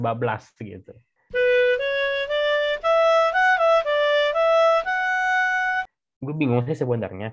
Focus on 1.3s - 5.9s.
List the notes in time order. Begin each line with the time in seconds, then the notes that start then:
1.33 B4
1.78 C#5
2.28 D5
2.82 E5
3.33 F#5
3.58 E5
3.84 D5
4.33 E5
4.84 F#5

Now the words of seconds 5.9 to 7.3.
Gue bingung sih sebenarnya